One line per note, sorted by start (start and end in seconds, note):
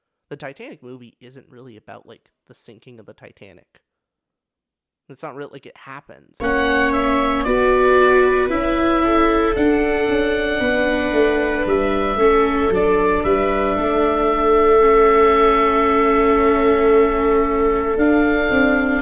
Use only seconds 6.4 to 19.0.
6.40 7.45 A#3
6.40 7.46 C#4
6.40 7.45 C#5
6.40 6.92 F#5
6.92 7.44 E5
7.44 8.49 B3
7.44 8.49 F#4
7.44 9.02 B4
7.44 8.49 D5
8.49 9.55 C#4
8.49 9.54 E4
8.49 9.55 E5
9.03 10.60 A4
9.55 10.08 D4
9.55 12.17 D4
9.55 11.66 F#5
10.08 10.60 C#4
10.60 11.12 B3
10.60 12.17 B4
11.12 11.65 A3
11.65 12.15 G3
11.65 12.73 E5
12.15 12.68 A3
12.15 12.70 C#4
12.15 13.23 A4
12.69 13.22 F#3
12.69 14.80 D4
12.69 13.24 D5
13.23 13.76 G3
13.23 13.75 B4
13.23 17.97 E5
13.75 17.96 A3
13.75 19.02 A4
14.80 17.96 C#4
17.96 18.49 D4
17.96 19.02 D4
17.96 19.02 F5
18.49 19.02 C4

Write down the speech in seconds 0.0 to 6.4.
the Titanic movie isn't really about like the sinking of the Titanic. It's not really like it happens.